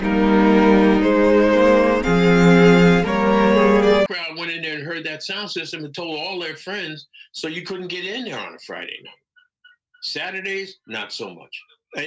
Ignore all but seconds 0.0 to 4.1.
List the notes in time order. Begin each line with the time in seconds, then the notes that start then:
0.00 G3 A#3 D#4 A#4
1.01 G#3 C5
1.54 A#3
2.02 F3 C4 G#4 F5
3.03 G3 A#3 A#4 C#5
3.54 G#4
3.82 D5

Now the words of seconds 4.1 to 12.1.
crowd went in there and heard that sound system and told all their friends, so you couldn't get in there on a Friday night. Saturdays, not so much. And,